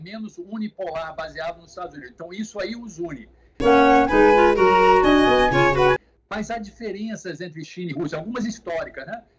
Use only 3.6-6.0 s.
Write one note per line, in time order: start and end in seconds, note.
3.60 4.09 A#3
3.60 4.08 C#4
3.60 4.07 C#5
3.60 4.05 F#5
4.05 4.31 D#4
4.05 4.55 B4
4.05 4.53 G#5
4.11 4.57 G#3
4.34 4.54 F4
4.54 5.03 F#3
4.54 5.49 F#4
4.54 5.02 A#4
4.54 5.03 A#5
5.03 5.26 D4
5.03 5.51 D#5
5.03 5.74 G#5
5.27 5.50 B3
5.50 5.96 C#3
5.50 5.71 F4
5.50 5.75 C#5
5.71 5.95 F#4
5.71 5.96 B4
5.71 5.88 F#5
5.88 5.96 G#5